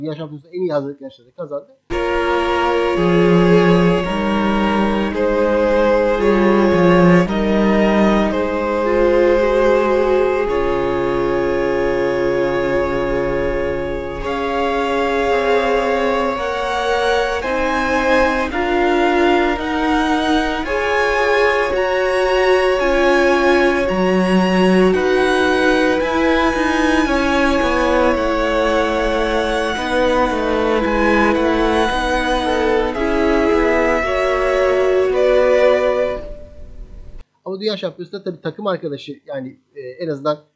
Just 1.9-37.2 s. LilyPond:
<<
  \new Staff \with { instrumentName = "violin" } { \time 4/4 \tempo 4 = 56 cis''2. c''4 | cis''4 dis''4 c''2 | cis''2.~ cis''8 f''8~ | f''4. fis''4 gis''4 f''8~ |
f''8 fis''4 gis''4 ais''4 gis''8~ | gis''8 ais''4 fis''4 gis''4.~ | gis''8 fis''2~ fis''8 gis''8 fis''8~ | fis''4 e''2 d''4 | }
  \new Staff \with { instrumentName = "violin" } { \time 4/4 ais'4 gis'4 ais'4 gis'4~ | gis'4 ais'4 gis'2~ | gis'2.~ gis'8 cis''8~ | cis''2~ cis''8 c''4 ais'8~ |
ais'4. cis''2~ cis''8~ | cis''4. b'2 cis''8~ | cis''2 b'2~ | b'8 a'8 gis'4 cis''4 b'4 | }
  \new Staff \with { instrumentName = "viola" } { \time 4/4 f'2 dis'2 | f'4 dis'4. f'8 fis'4 | f'2.~ f'8 gis'8~ | gis'4. ais'4 dis'4 f'8~ |
f'8 dis'4 gis'4 fis'4 f'8~ | f'8 fis'2 e'4.~ | e'2 dis'4 e'4 | dis'4 e'4 fis'2 | }
  \new Staff \with { instrumentName = "cello" } { \time 4/4 ais4 f4 g4 gis4 | g8 f8 g4 gis2 | cis2.~ cis8 cis'8~ | cis'8 c'4 ais4 c'4 d'8~ |
d'8 dis'4 f'4 fis'4 cis'8~ | cis'8 fis4 dis'4 e'8 dis'8 cis'8 | b8 a4. b8 a8 gis8 a8 | b4 cis'8 b8 ais4 b4 | }
>>